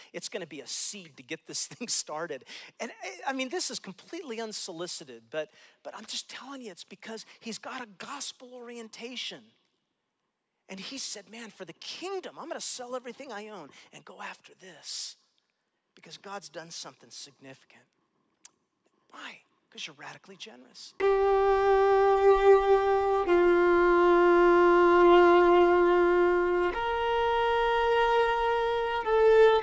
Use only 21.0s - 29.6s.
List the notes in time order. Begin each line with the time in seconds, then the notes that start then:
21.00 G4
23.26 F4
26.73 A#4
29.04 A4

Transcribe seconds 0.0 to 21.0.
It's going to be a seed to get this thing started." And eh, I mean, this is completely unsolicited, but but I'm just telling you, it's because he's got a gospel orientation. And he said, Man, for the kingdom, I'm going to sell everything I own and go after this because God's done something significant. Why? Because you're radically generous.